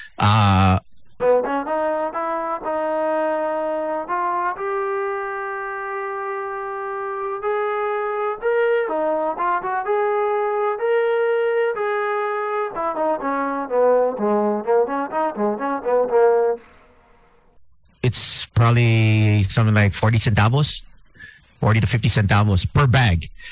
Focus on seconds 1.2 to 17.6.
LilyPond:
\new Staff \with { instrumentName = "trombone" } { \time 4/4 \tempo 4 = 125 b8 cis'8 dis'4 e'4 dis'4~ | dis'2 f'4 g'4~ | g'1~ | g'4 gis'2 ais'4 |
dis'4 f'8 fis'8 gis'2 | ais'2 gis'2 | e'8 dis'8 cis'4 b4 gis4 | ais8 cis'8 dis'8 gis8 cis'8 b8 ais4 | }